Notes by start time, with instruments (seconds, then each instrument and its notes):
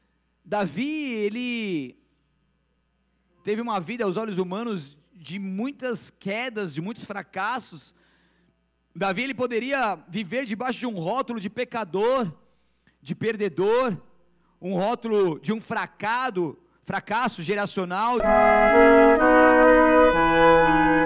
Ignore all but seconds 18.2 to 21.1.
18.20 bassoon G#3, clarinet B3, oboe G#4, flute E5
18.69 bassoon A#3, clarinet C#4
19.15 bassoon B3, clarinet D#4, oboe F#4, flute D#5
19.65 oboe B4
20.10 bassoon E3, clarinet E4, flute G#5
20.61 clarinet D#4